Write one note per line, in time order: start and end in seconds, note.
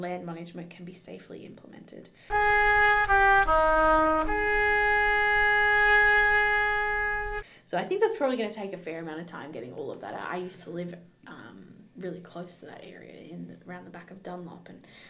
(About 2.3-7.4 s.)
2.30 3.08 G#4
3.08 3.45 G4
3.45 4.24 D#4
4.27 7.42 G#4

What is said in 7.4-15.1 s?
So I think that's probably going to take a fair amount of time getting all of that. I used to live um, really close to that area in the, around the back of Dunlop, and